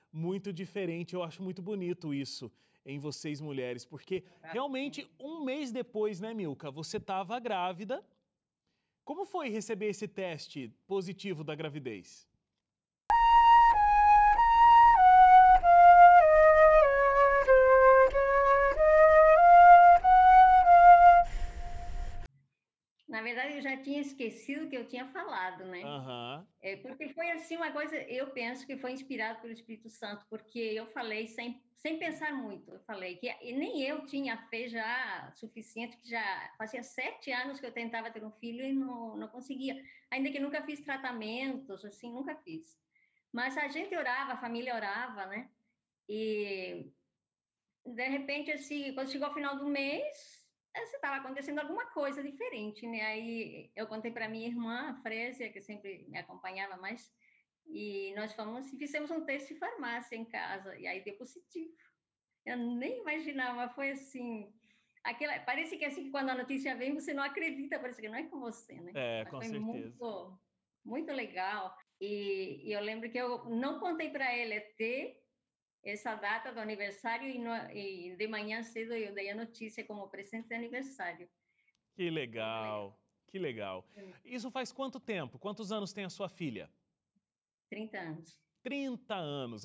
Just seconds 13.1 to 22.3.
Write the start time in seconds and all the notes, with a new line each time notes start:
13.10 A#5
13.73 G#5
14.36 A#5
14.95 F#5
15.62 F5
16.20 D#5
16.82 C#5
17.46 C5
18.12 C#5
18.75 D#5
19.35 F5
20.01 F#5
20.63 F5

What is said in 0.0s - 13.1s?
muito diferente. Eu acho muito bonito isso em vocês mulheres, porque realmente um mês depois, né, Milka, você estava grávida. Como foi receber esse teste positivo da gravidez?